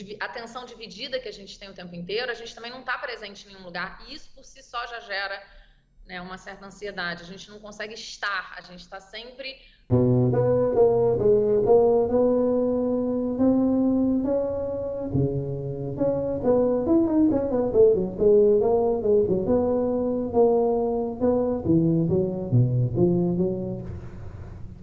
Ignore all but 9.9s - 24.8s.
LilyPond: \new Staff \with { instrumentName = "tuba" } { \time 4/4 \tempo 4 = 138 b,4 b4 ais4 gis4 | ais4 b2. | c'2 cis'2 | cis2 cis'4 b4 |
e'8 dis'8 cis'8 b8 a8 fis8 gis4 | ais4 gis8 fis8 b2 | ais2 b4 e4 | fis4 b,4 f4 fis4 | }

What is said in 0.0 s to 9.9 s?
atenção dividida que a gente tem o tempo inteiro, a gente também não está presente em nenhum lugar. E isso por si só já gera né, uma certa ansiedade. A gente não consegue estar. A gente está sempre